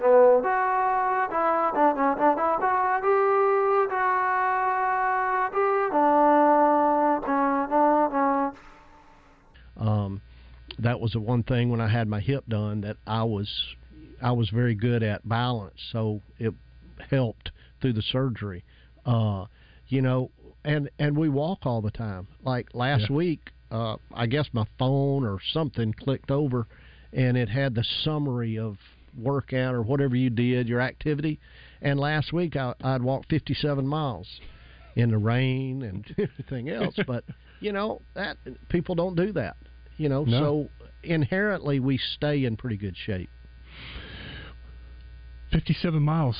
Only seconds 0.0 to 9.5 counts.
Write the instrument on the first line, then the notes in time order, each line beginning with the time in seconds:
trombone
0.00 B3
0.43 F#4
1.30 E4
1.74 D4
1.95 C#4
2.17 D4
2.36 E4
2.61 F#4
3.02 G4
3.89 F#4
5.52 G4
5.92 D4
7.26 C#4
7.69 D4
8.10 C#4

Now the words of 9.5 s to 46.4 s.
Um, that was the one thing when I had my hip done that I was I was very good at balance, so it helped through the surgery. Uh, you know, and and we walk all the time. Like last Yeah. week, uh, I guess my phone or something clicked over, and it had the summary of workout or whatever you did, your activity. And last week, I, I'd walked 57 miles in the rain and everything else. but you know that people don't do that. You know, No. so inherently we stay in pretty good shape. Fifty-seven miles.